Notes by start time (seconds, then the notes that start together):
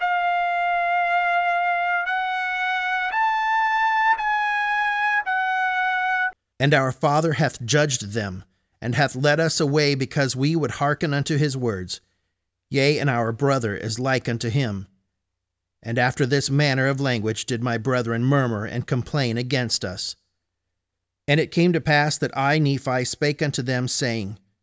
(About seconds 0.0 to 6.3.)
0.00 F5
2.05 F#5
3.11 A5
4.17 G#5
5.25 F#5